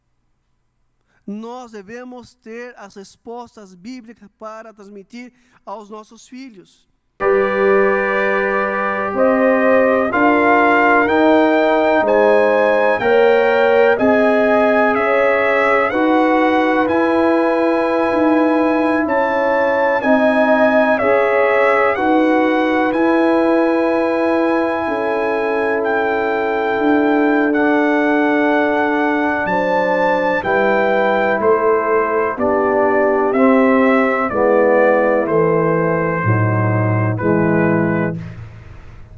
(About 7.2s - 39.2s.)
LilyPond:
<<
  \new Staff \with { instrumentName = "trumpet" } { \time 4/4 \tempo 4 = 62 d''2 dis''4 f''4 | g''4 gis''4 g''4 gis''4 | e''4 fis''4 gis''2~ | gis''16 a''4 gis''4 e''4 fis''8.~ |
fis''16 gis''2. g''8.~ | g''4 fis''2 a''4 | g''4 c''4 d''4 e''4 | d''4 c''2 b'4 | }
  \new Staff \with { instrumentName = "horn" } { \time 4/4 b'2 c''4 ais'4~ | ais'4 c''4 cis''4 dis''4 | cis''4 b'2.~ | b'16 cis''4 dis''4 cis''4 b'8.~ |
b'2~ b'16 a'4.~ a'16~ | a'2. c''4 | b'4 a'4 g'2 | e'2 dis'4 e'4 | }
  \new Staff \with { instrumentName = "trombone" } { \time 4/4 g'2. f'4 | dis'2 ais'4 gis'4~ | gis'4 fis'4 e'2~ | e'4~ e'16 dis'4 gis'4 fis'8.~ |
fis'16 e'2.~ e'8.~ | e'4 d'2. | e'2 d'4 c'4 | b4 e4 fis4 gis4 | }
  \new Staff \with { instrumentName = "tuba" } { \time 4/4 g2 c'4 d'4 | dis'4 gis4 ais4 c'4 | cis'4 dis'4 e'4~ e'16 dis'8.~ | dis'16 cis'4 c'4 cis'4 dis'8.~ |
dis'16 e'2 cis'4.~ cis'16~ | cis'16 d'2~ d'8. fis4 | g4 a4 b4 c'4 | gis4 a4 a,4 e4 | }
>>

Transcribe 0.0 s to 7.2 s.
Nós devemos ter as respostas bíblicas para transmitir aos nossos filhos.